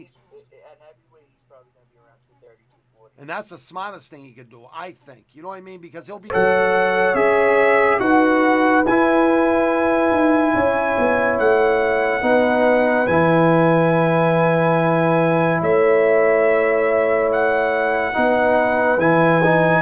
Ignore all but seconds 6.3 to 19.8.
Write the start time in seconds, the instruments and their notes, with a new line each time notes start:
6.30 tuba F#3, trombone A4, horn C#5, trumpet F#5
7.14 tuba C#4, trombone G#4, trumpet E5
7.99 tuba D#4, trombone F#4, horn B4, trumpet F#5
8.86 tuba E4, trombone E4, trumpet G#5
10.11 tuba D#4
10.53 tuba C#4, horn C#5
10.98 tuba B3
11.38 tuba A3, trumpet F#5
12.22 tuba B3, trombone D#4, horn B4
13.07 tuba E3, trombone E4, trumpet G#5
15.61 tuba A3, horn C#5, trumpet E5
17.32 trumpet F#5
18.13 tuba B3, trombone D#4, horn B4
18.97 tuba E3, trombone E4, trumpet G#5
19.43 trombone D#4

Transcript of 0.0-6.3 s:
At heavyweight, he's probably going to be around 230, 240. And that's the smartest thing he could do, I think. You know what I mean? Because he'll be.